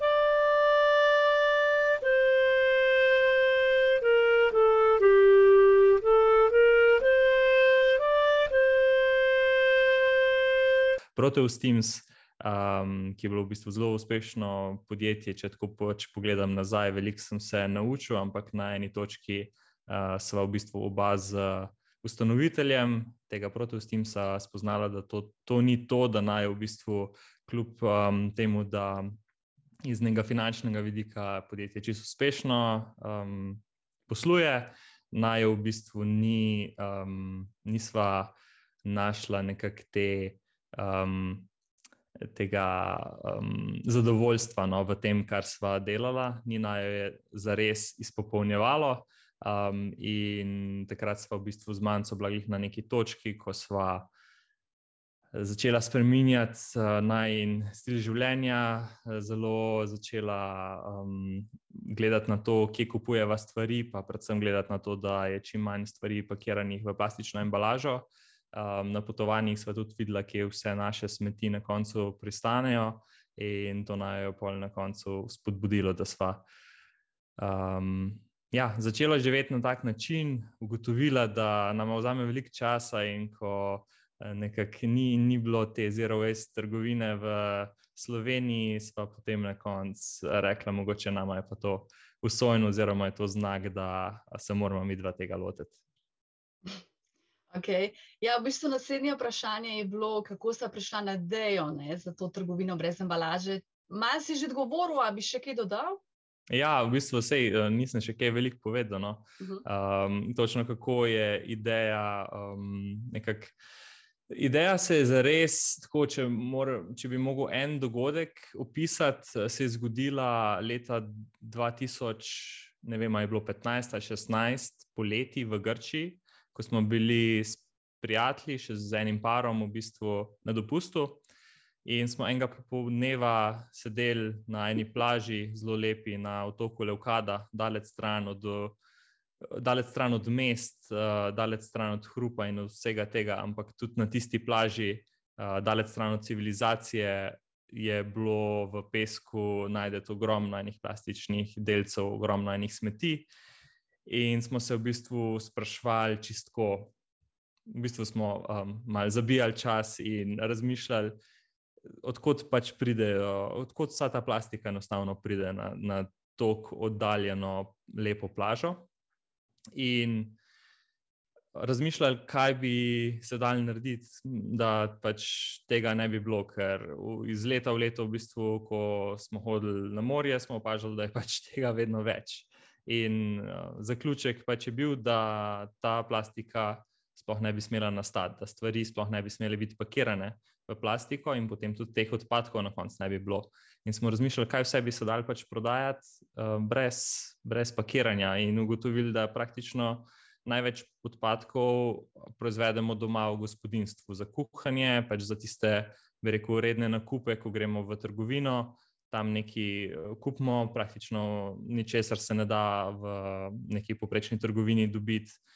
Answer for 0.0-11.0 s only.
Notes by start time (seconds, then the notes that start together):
0.00 D5
2.01 C5
4.01 A#4
4.51 A4
5.00 G4
6.01 A4
6.50 A#4
7.00 C5
7.98 D5
8.50 C5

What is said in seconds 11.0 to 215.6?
Proteus Teams, um, ki je bilo v bistvu zelo uspešno podjetje. Če tako pač pogledam nazaj, veliko sem se naučil, ampak na eni točki uh, sva v bistvu oba z ustanoviteljem tega Proteus Teamsa spoznala, da to, to ni to, da naj v bistvu kljub um, temu, da iz nekega finančnega vidika podjetje čisto uspešno um, posluje naj v bistvu ni, um, nisva našla nekakšne te, um, tega um, zadovoljstva no, v tem, kar sva delala, ni naj jo je zares izpopolnjevalo. Um, in takrat smo v bistvu z manjco blagih na neki točki, ko sva začela spremenjati uh, najn stil življenja, zelo začela um, gledati na to, kje kupujeva stvari, pa predvsem gledati na to, da je čim manj stvari pakiranih v plastično embalažo. Um, na potovanjih smo tudi videli, kje vse naše smeti na koncu pristanejo, in to naj jo pol na koncu spodbudilo, da sva. Um, ja, začela živeti na tak način, ugotovila, da nam vzame veliko časa, in ko nekako ni, ni bilo te zero waste trgovine v Sloveniji, pa potem na koncu rekla, mogoče nama je pa to usvojeno, oziroma je to znak, da se moramo mi dva tega lotiti. Okay. Ja, v bistvu naslednje vprašanje je bilo, kako sta prišla na idejo za to trgovino brez embalaže. Malo si že odgovoril, ali bi še kaj dodal? Ja, v bistvu sej, nisem še kaj veliko povedal. No. Uh -huh. um, točno kako je ideja um, nekako. Ideja se je zares, tako, če, mora, če bi mogel en dogodek opisati, se je zgodila leta 2000, ne vem, ali je bilo 15 ali 16, poleti v Grčiji, ko smo bili s prijatelji, še z enim parom, v bistvu na dopustu. In smo enega popoldneva sedeli na eni plaži, zelo lepi, na otoku Leukada, daleč stran od. Daleč stran od mest, daleč stran od hrupa in od vsega tega, ampak tudi na tisti plaži, daleč stran od civilizacije, je bilo v pesku najdete ogromno enih plastičnih delcev, ogromno enih smeti. In smo se v bistvu sprašvali čistko, v bistvu smo um, malo zabijali čas in razmišljali, odkot pač pridejo, odkot vsa ta plastika enostavno pride na, na tako oddaljeno, lepo plažo. In razmišljali, kaj bi se dal narediti, da pač tega ne bi bilo. Ker iz leta v leto, v bistvu, ko smo hodili na morje, smo opažali, da je pač tega vedno več. In uh, zaključek pač je bil, da ta plastika sploh ne bi smela nastati, da stvari sploh ne bi smele biti pakirane v plastiko, in potem tudi teh odpadkov na koncu ne bi bilo. In smo razmišljali, kaj vse bi se dal pač prodajati uh, brez, brez pakiranja, in ugotovili, da praktično največ odpadkov proizvedemo doma v gospodinstvu, za kuhanje, pač za tiste, bi rekel, redne nakupe, ko gremo v trgovino. Tam nekaj eh, kupimo, praktično ničesar se ne da v neki poprečni trgovini dobiti